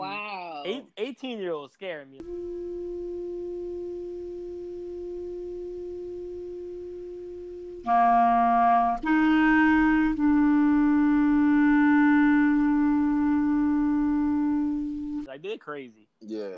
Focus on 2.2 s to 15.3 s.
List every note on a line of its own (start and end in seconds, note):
2.20 7.84 F4
7.84 8.97 A#3
9.03 10.14 D#4
10.14 15.23 D4